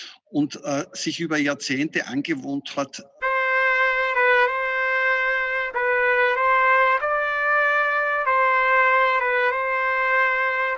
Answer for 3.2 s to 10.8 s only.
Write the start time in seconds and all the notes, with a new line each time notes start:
3.22 C5
4.15 B4
4.46 C5
5.74 B4
6.36 C5
7.00 D5
8.26 C5
9.20 B4
9.51 C5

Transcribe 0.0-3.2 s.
und äh, sich über Jahrzehnte angewohnt hat,